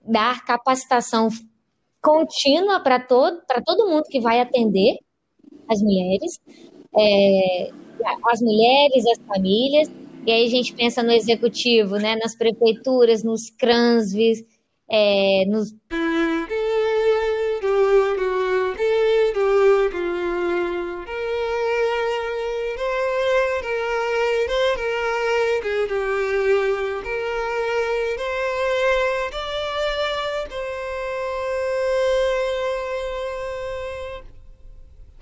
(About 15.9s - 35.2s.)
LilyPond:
\new Staff \with { instrumentName = "violin" } { \time 4/4 \tempo 4 = 105 e'4 a'2 g'4 | fis'4 a'4 g'4 f'4~ | f'4 ais'2. | c''4. ais'4. c''8 ais'8~ |
ais'4 gis'8 g'2 ais'8~ | ais'4. c''2 d''8~ | d''4. c''2~ c''8~ | c''1 | }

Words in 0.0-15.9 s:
dar capacitação contínua para todo, todo mundo que vai atender as mulheres, é, as mulheres, as famílias, e aí a gente pensa no executivo, né, nas prefeituras, nos CRANSVs, é, nos,